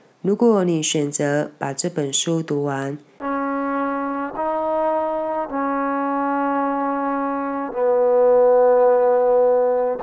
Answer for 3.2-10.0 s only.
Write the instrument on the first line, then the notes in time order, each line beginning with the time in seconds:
trombone
3.20 C#4
4.35 D#4
5.48 C#4
7.72 B3